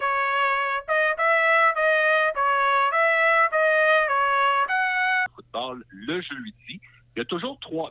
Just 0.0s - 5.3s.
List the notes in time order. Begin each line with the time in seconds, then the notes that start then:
0.00 C#5
0.87 D#5
1.17 E5
1.75 D#5
2.35 C#5
2.91 E5
3.51 D#5
4.08 C#5
4.68 F#5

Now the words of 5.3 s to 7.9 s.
football le jeudi. Il y a toujours trois.